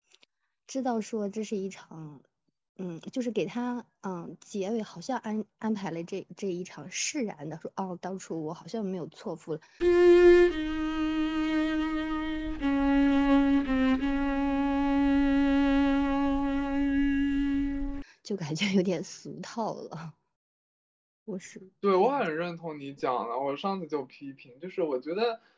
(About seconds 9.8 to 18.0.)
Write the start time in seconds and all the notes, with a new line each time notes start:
9.81 F4
10.50 D#4
12.60 C#4
13.66 C4
14.00 C#4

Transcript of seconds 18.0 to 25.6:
就感觉有点俗套了。我是对我很认同你讲的，我上次就批评，就是我觉得